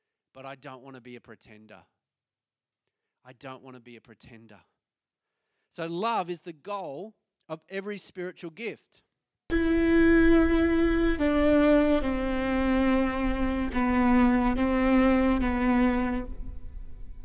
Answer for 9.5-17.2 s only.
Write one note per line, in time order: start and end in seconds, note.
9.50 11.18 E4
11.18 12.02 D4
12.02 13.71 C4
13.73 14.56 B3
14.56 15.40 C4
15.40 16.25 B3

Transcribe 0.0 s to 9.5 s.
but I don't want to be a pretender. I don't want to be a pretender. So, love is the goal of every spiritual gift.